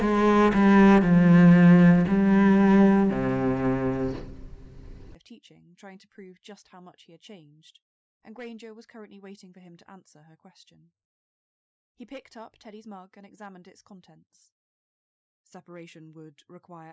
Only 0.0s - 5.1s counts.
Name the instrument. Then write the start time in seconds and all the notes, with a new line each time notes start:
cello
0.00 G#3
0.54 G3
1.01 F3
2.07 G3
3.09 C3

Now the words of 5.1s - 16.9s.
of teaching trying to prove just how much he had changed, and Granger was currently waiting for him to answer her question. He picked up Teddy's mug and examined its contents. Separation would require